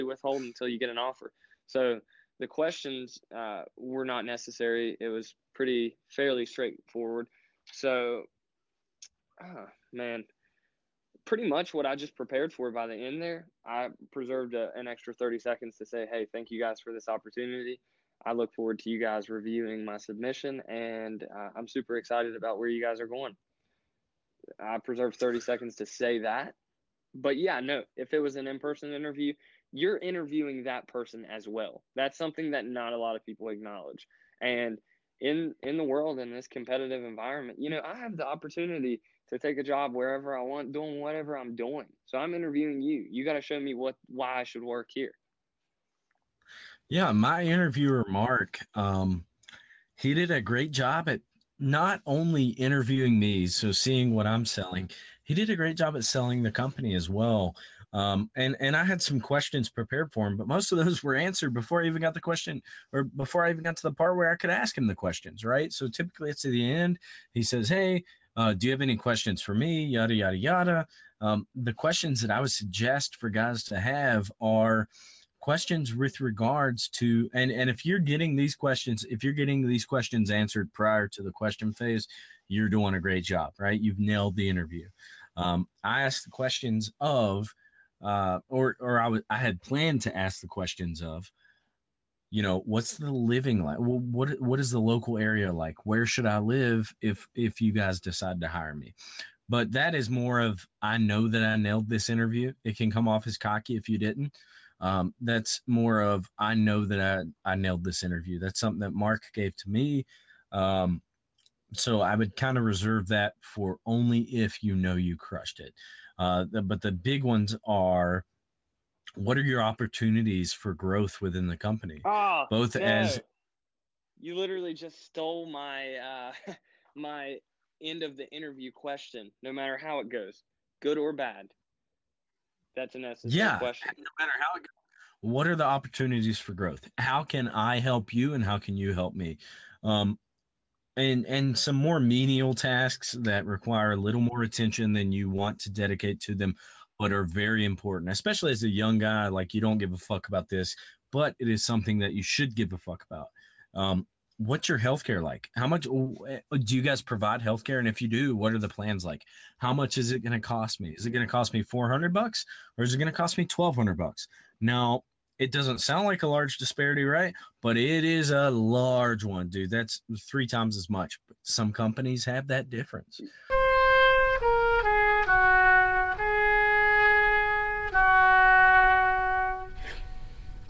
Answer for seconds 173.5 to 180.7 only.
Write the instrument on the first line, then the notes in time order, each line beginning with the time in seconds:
oboe
173.50 C5
174.41 A#4
174.83 G#4
175.26 F#4
176.18 G#4
177.92 F#4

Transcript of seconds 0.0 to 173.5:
withhold until you get an offer. So the questions uh, were not necessary. It was pretty fairly straightforward. So, oh, man, pretty much what I just prepared for by the end there, I preserved a, an extra 30 seconds to say, hey, thank you guys for this opportunity. I look forward to you guys reviewing my submission, and uh, I'm super excited about where you guys are going. I preserved 30 seconds to say that. But yeah, no, if it was an in person interview, you're interviewing that person as well. That's something that not a lot of people acknowledge. And in in the world in this competitive environment, you know, I have the opportunity to take a job wherever I want, doing whatever I'm doing. So I'm interviewing you. You got to show me what why I should work here. Yeah, my interviewer Mark, um, he did a great job at not only interviewing me, so seeing what I'm selling, he did a great job at selling the company as well. Um, and and I had some questions prepared for him, but most of those were answered before I even got the question, or before I even got to the part where I could ask him the questions. Right. So typically, it's at the end. He says, "Hey, uh, do you have any questions for me?" Yada yada yada. Um, the questions that I would suggest for guys to have are questions with regards to and and if you're getting these questions if you're getting these questions answered prior to the question phase you're doing a great job right you've nailed the interview um, i asked the questions of uh, or or I was I had planned to ask the questions of you know what's the living like well, what what is the local area like? Where should i live if if you guys decide to hire me? But that is more of i know that i nailed this interview. It can come off as cocky if you didn't. Um, that's more of i know that I, I nailed this interview. That's something that mark gave to me. Um, so i would kind of reserve that for only if you know you crushed it. Uh, the, but the big ones are what are your opportunities for growth within the company Oh, both no. as you literally just stole my uh, my end of the interview question. No matter how it goes, good or bad. That's an essence of Yeah. question. no matter how it goes, what are the opportunities for growth how can i help you and how can you help me um and and some more menial tasks that require a little more attention than you want to dedicate to them but are very important especially as a young guy like you don't give a fuck about this but it is something that you should give a fuck about. Um what's your healthcare like? How much do you guys provide healthcare? And if you do what are the plans like? How much is it going to cost me? Is it going to cost me 400 bucks or is it going to cost me 1200 bucks? Now it doesn't sound like a large disparity right? But it is a large one dude. That's three times as much. But some companies have that difference.